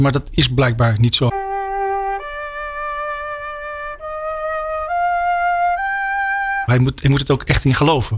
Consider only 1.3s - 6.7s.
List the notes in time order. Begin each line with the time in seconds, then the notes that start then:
1.30 G4
2.18 D5
3.99 D#5
4.87 F5
5.76 G5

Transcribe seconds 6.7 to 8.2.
Hij moet, hij moet het ook echt in geloven.